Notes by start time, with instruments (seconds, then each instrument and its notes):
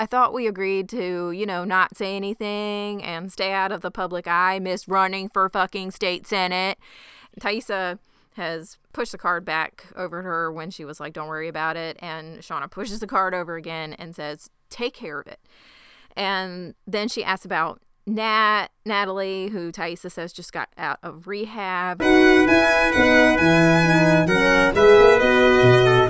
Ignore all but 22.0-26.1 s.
22.00 tuba D#4, horn F#4, trumpet B4, violin F#5
22.46 horn E4, tuba E4, violin G#5
22.91 tuba B3, horn D#4, violin F#5
23.37 tuba E3, horn E4, violin G#5
23.83 horn D#4
24.26 tuba F#3, horn C#4, trumpet A#4, violin F#5
24.74 tuba G#3, horn G#4, trumpet B4, violin E5
24.98 tuba A#3
25.19 tuba B3, horn F#4, violin D#5
25.61 tuba B2
25.85 trumpet A4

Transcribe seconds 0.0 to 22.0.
I thought we agreed to, you know, not say anything and stay out of the public eye, miss running for fucking state senate. Taissa has pushed the card back over to her when she was like, don't worry about it. And Shauna pushes the card over again and says, take care of it. And then she asks about Nat, Natalie, who Taissa says just got out of rehab